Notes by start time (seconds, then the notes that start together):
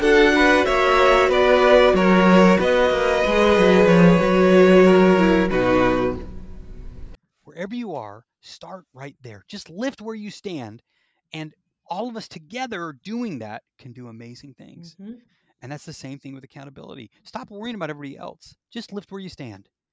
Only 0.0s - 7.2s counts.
0.00 D4 F#4 A4 F#5
0.35 B4
0.65 A#3 C#5 E5
1.28 B3 B4 D5
1.93 F#3 A#4 C#5
2.58 B3 B4 D#5
2.90 A#3
3.25 G#3 G#4
3.58 F#3
3.85 F3 C#5
4.20 F#3 F#4
4.84 A#4
5.17 E4
5.50 B2 D#4 F#4 B4